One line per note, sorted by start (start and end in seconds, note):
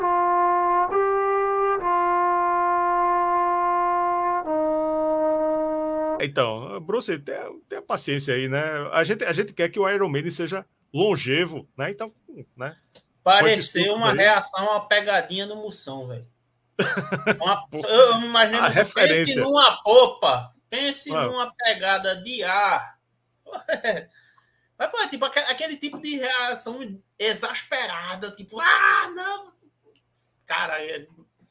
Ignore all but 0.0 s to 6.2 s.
0.00 0.88 F4
0.91 1.79 G4
1.80 4.44 F4
4.44 6.20 D#4